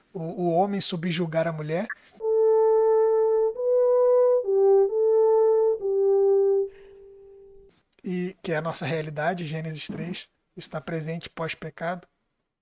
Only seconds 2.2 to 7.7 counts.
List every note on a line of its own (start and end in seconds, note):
2.20 3.54 A4
3.55 4.44 B4
4.44 4.88 G4
4.88 5.78 A4
5.80 6.70 G4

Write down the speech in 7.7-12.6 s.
e que é a nossa realidade, Gênesis 3 está presente pós-pecado.